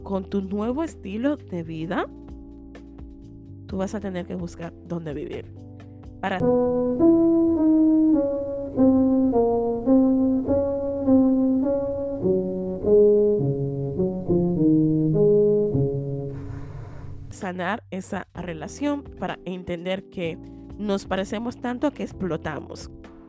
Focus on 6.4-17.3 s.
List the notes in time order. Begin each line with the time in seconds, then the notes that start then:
6.40 B3
6.99 E4
7.56 D#4
8.13 C#4
8.76 C4
9.32 A#3
9.86 C4
10.47 C#4
11.05 C4
11.62 C#4
12.22 F#3
12.84 G#3
13.38 C#3
13.96 F#3
14.28 F3
14.56 D#3
15.13 G#3
15.73 C#3